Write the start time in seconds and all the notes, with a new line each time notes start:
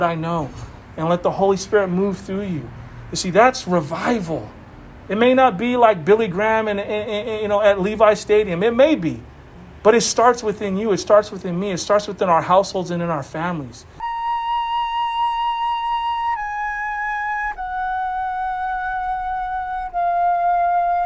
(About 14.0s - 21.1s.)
14.00 A#5
16.35 G#5
17.56 F#5
19.91 F5